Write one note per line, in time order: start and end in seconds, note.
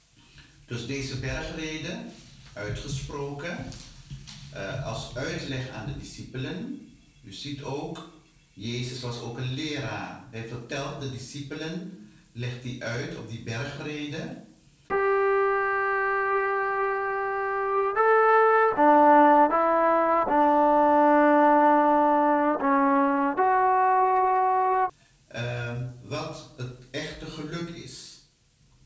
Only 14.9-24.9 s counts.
14.90 17.95 G4
17.95 18.72 A4
18.76 19.50 D4
19.50 20.27 E4
20.28 22.59 D4
22.60 23.37 C#4
23.37 24.90 F#4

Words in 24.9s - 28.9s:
uh, wat het echte geluk is.